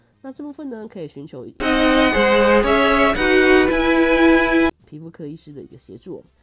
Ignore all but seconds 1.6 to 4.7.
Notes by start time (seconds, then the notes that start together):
1.60 C4 D#4 D#5 F#5
2.11 G#3 G#4 C5
2.62 C#4 C#5 E5
3.15 D#4 F#4 B4 F#5
3.67 E4 G#5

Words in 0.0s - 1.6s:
那这部分呢，可以寻求